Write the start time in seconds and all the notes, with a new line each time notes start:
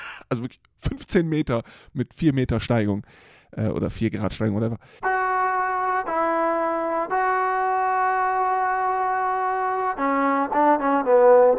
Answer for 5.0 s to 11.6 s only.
5.03 F#4
6.06 E4
7.10 F#4
9.97 C#4
10.53 D4
10.79 C#4
11.04 B3